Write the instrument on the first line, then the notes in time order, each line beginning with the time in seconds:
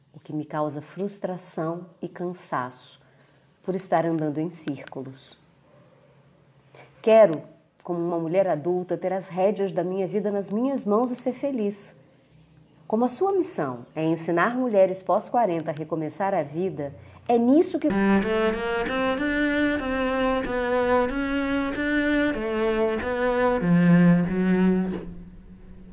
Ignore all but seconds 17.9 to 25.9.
cello
17.90 G3
18.22 A3
18.53 A#3
18.88 C4
19.17 D4
19.79 C4
20.45 B3
21.09 C#4
21.75 D4
22.34 A3
23.02 B3
23.61 F3
24.29 F#3